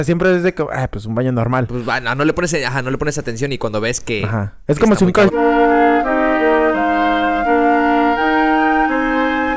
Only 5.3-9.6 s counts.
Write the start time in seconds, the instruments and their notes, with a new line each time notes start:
5.30 bassoon A#3, clarinet D4, oboe A#4, flute F5
5.69 oboe G#4
6.01 bassoon C4, clarinet D#4, oboe G4, flute D#5
6.38 bassoon A#3
6.73 bassoon G#3, oboe C5, flute F5
7.44 bassoon A#3, clarinet D4, oboe A#4
8.16 clarinet D#4, bassoon D#4, flute G5
8.87 bassoon C4, oboe C5, flute G#5